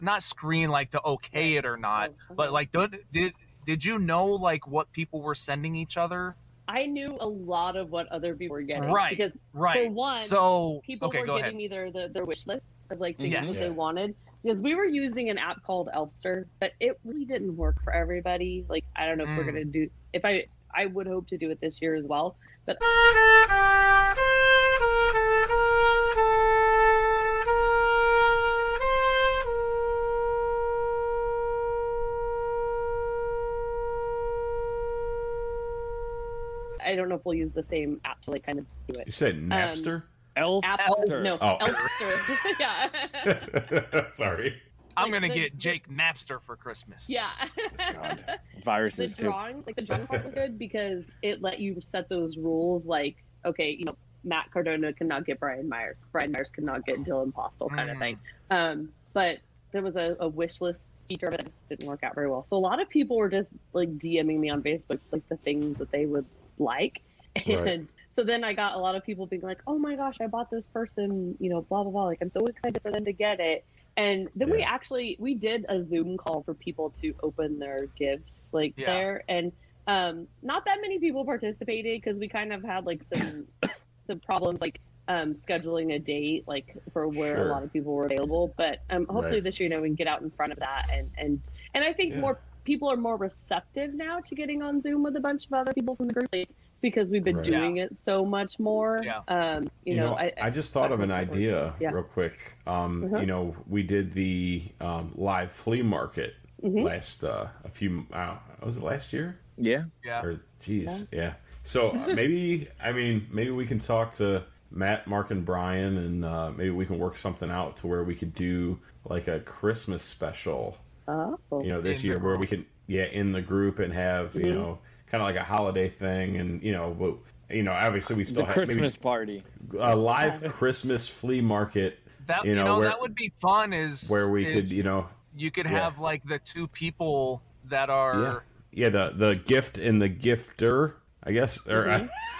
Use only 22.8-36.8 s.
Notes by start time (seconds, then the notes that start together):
22.80 A#4
23.13 A4
23.48 G4
24.16 C5
24.80 A#4
25.13 A4
25.48 A#4
26.15 A4
27.46 A#4
28.79 C5
29.45 A#4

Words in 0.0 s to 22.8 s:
Not screen like to okay it or not, but like, don't, did did you know like what people were sending each other? I knew a lot of what other people were getting. Right, Because Right. For one, so people okay, were go getting ahead. me their, their, their wish list of like things Yes. that they wanted. Because we were using an app called Elfster, but it really didn't work for everybody. Like I don't know if we're Mm. gonna do if I I would hope to do it this year as well, but